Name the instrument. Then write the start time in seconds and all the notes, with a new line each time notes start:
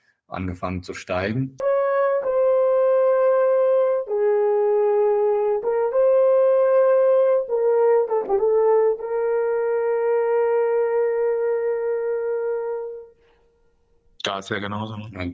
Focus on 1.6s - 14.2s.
horn
1.60 C#5
2.23 C5
4.07 G#4
5.63 A#4
5.92 C5
7.48 A#4
8.08 A4
8.28 G4
8.38 A4
8.99 A#4